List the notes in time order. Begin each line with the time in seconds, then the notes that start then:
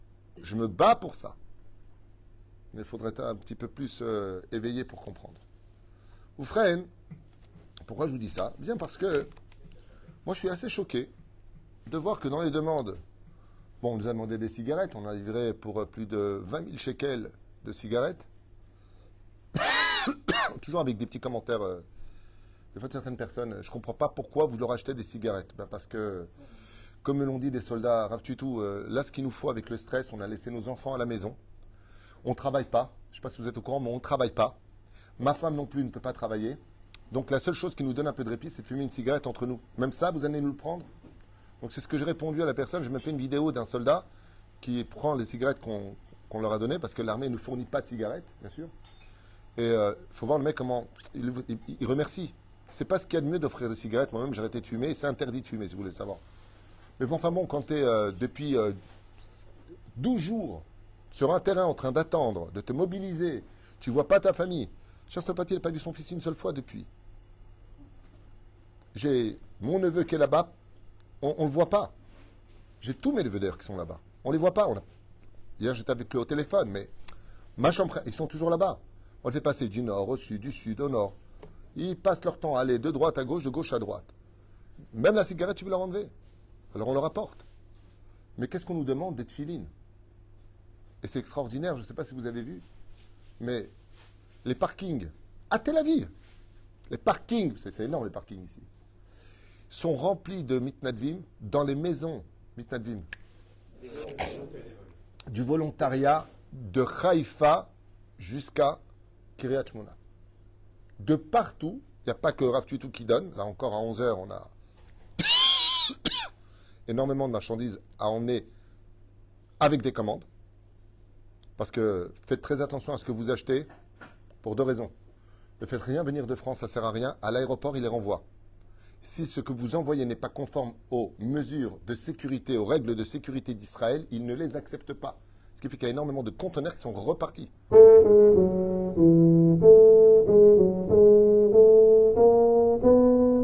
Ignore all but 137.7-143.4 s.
137.71 A3
138.03 G#3
138.34 F#3
138.96 E3
139.61 A3
140.27 G#3
140.57 F#3
140.89 G#3
141.52 A3
142.16 A#3
142.82 B3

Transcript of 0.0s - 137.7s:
Je me bats pour ça. Mais il faudrait être un petit peu plus euh, éveillé pour comprendre. Ou frère, pourquoi je vous dis ça? Bien parce que moi je suis assez choqué de voir que dans les demandes, bon, on nous a demandé des cigarettes, on a livré pour euh, plus de 20 000 shekels de cigarettes, toujours avec des petits commentaires. Euh, fois, certaines personnes, je ne comprends pas pourquoi vous leur achetez des cigarettes. Ben parce que comme me l'ont dit des soldats, Rav Tutu, euh, là, ce qu'il nous faut avec le stress, on a laissé nos enfants à la maison. On ne travaille pas. Je ne sais pas si vous êtes au courant, mais on ne travaille pas. Ma femme non plus ne peut pas travailler. Donc la seule chose qui nous donne un peu de répit, c'est de fumer une cigarette entre nous. Même ça, vous allez nous le prendre? Donc c'est ce que j'ai répondu à la personne. Je me fais une vidéo d'un soldat qui prend les cigarettes qu'on leur a données, parce que l'armée ne fournit pas de cigarettes, bien sûr. Et il euh, faut voir le mec comment... Il, il, remercie. C'est pas ce qu'il y a de mieux d'offrir des cigarettes. Moi-même, j'ai arrêté de fumer. C'est interdit de fumer, si vous voulez le savoir. Mais bon, enfin bon, quand tu es euh, depuis 12 euh, jours sur un terrain en train d'attendre, de te mobiliser, tu vois pas ta famille. Cher Sapati n'a pas vu son fils une seule fois depuis. J'ai mon neveu qui est là-bas, on ne le voit pas. J'ai tous mes neveux d'ailleurs qui sont là-bas. On les voit pas. Hier j'étais avec eux au téléphone, mais ma chambre, ils sont toujours là-bas. On les fait passer du nord au sud, du sud au nord. Ils passent leur temps à aller de droite à gauche, de gauche à droite. Même la cigarette, tu veux la enlever. Alors on leur apporte. Mais qu'est-ce qu'on nous demande d'être filine? Et c'est extraordinaire, je ne sais pas si vous avez vu, mais les parkings à Tel Aviv, les parkings, c'est énorme les parkings ici, sont remplis de mitnadvim dans les maisons mitnadvim du volontariat de Haïfa jusqu'à Kiryat Shmona. De partout, il n'y a pas que Rav qui donne, là encore à 11h on a énormément de marchandises à emmener avec des commandes. Parce que faites très attention à ce que vous achetez pour deux raisons. Ne faites rien venir de France, ça sert à rien. À l'aéroport, il les renvoie. Si ce que vous envoyez n'est pas conforme aux mesures de sécurité, aux règles de sécurité d'Israël, il ne les accepte pas. Ce qui fait qu'il y a énormément de conteneurs qui sont repartis.